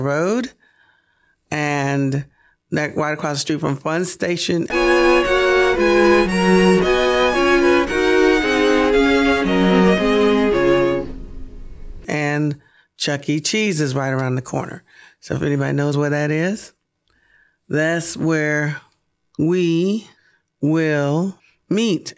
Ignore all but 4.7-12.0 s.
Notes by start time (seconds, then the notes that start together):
4.70 B3 F4 C#5 G#5
5.24 A#3 F#4 F#5
5.74 G#3 F4 B4 G#5
6.25 F#3 F#4 A#4 A#5
6.81 B3 D#5 G#5
7.32 C#4 F4 C#5
7.60 B4
7.86 D#4 F#4 A#4 F#5
8.38 C4 D#4 G#4
8.92 C#4 F5
9.44 F#3 A#4 D#5
9.69 C4
9.83 A#3
9.97 G#3 C4 G#4
10.51 C#3 F4 C#5